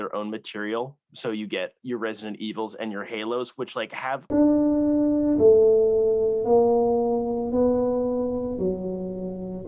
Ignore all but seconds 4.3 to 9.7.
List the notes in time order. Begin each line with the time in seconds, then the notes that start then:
4.30 D4
5.38 A3
6.44 A#3
7.51 B3
8.58 F#3